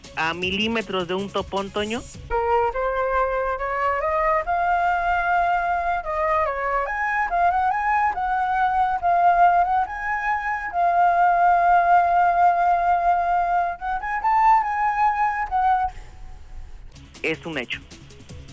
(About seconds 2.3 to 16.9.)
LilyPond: \new Staff \with { instrumentName = "flute" } { \time 4/4 \tempo 4 = 141 ais'4 c''2 cis''4 | dis''4 f''2.~ | f''8. dis''4 cis''4 gis''4 f''16~ | f''16 fis''8 gis''4 fis''2 f''16~ |
f''4~ f''16 fis''8 gis''2 f''16~ | f''1~ | f''2. fis''8 gis''8 | a''4 gis''2 fis''4 | }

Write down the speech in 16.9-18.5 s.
es un hecho.